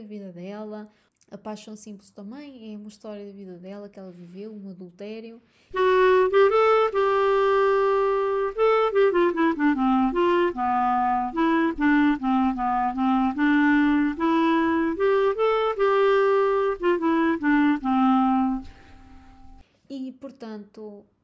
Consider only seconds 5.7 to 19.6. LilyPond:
\new Staff \with { instrumentName = "clarinet" } { \time 4/4 \tempo 4 = 149 fis'4. g'8 a'4 g'4~ | g'2. a'4 | g'8 f'8 e'8 d'8 c'4 f'4 | b2 e'4 d'4 |
c'4 b4 c'4 d'4~ | d'4 e'2 g'4 | a'4 g'2~ g'8 f'8 | e'4 d'4 c'2 | }